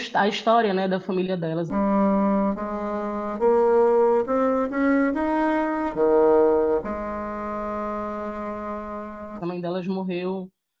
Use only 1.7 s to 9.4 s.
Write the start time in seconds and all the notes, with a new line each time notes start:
1.70 G3
2.55 G#3
3.39 A#3
4.26 C4
4.70 C#4
5.14 D#4
5.95 D#3
6.84 G#3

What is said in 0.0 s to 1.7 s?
a história né, da família delas.